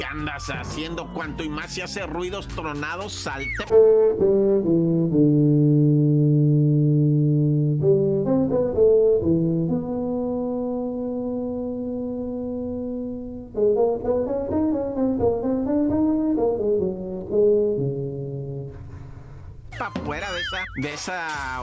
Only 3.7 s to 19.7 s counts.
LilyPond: \new Staff \with { instrumentName = "tuba" } { \time 4/4 \tempo 4 = 128 a4 g4 e4 d4~ | d1~ | d8. g4 c'8 b8 a4 e16~ | e8. b2.~ b16~ |
b1~ | b4 gis8 ais8 b8 cis'8 dis'8 cis'8 | c'8 ais8 c'8 d'8 dis'4 ais8 gis8 | fis4 gis4 cis2 | }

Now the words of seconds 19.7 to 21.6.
para afuera de esa, de esa,